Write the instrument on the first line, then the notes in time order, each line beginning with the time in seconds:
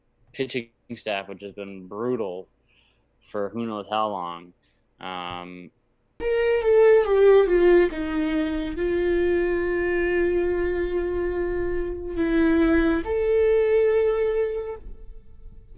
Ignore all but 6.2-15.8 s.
viola
6.20 A#4
6.62 A4
7.04 G4
7.47 F4
7.91 D#4
8.76 F4
12.16 E4
13.04 A4